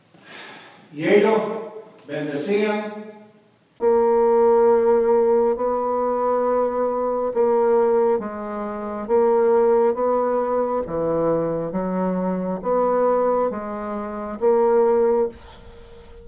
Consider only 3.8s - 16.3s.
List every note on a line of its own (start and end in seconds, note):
3.80 5.56 A#3
5.56 7.32 B3
7.33 8.19 A#3
8.19 9.07 G#3
9.07 9.94 A#3
9.94 10.82 B3
10.86 11.71 E3
11.71 12.60 F#3
12.62 13.50 B3
13.50 14.38 G#3
14.40 15.28 A#3